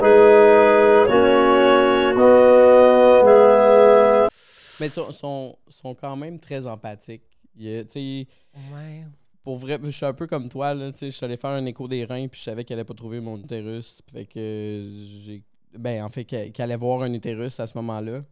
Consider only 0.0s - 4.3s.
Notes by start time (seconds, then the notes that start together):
0.00 G#3 D#4 G#4 B4
1.06 A#3 C#4 F#4 C#5
2.15 B3 D#5
3.20 G#3 G#4 E5